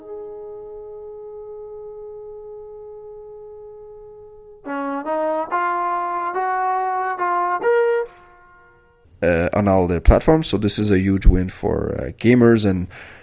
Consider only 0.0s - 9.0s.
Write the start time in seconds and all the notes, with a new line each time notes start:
0.00 G#4
4.65 C#4
5.05 D#4
5.51 F4
6.34 F#4
7.18 F4
7.62 A#4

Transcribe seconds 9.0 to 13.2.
uh, on all the platforms. So this is a huge win for uh, gamers and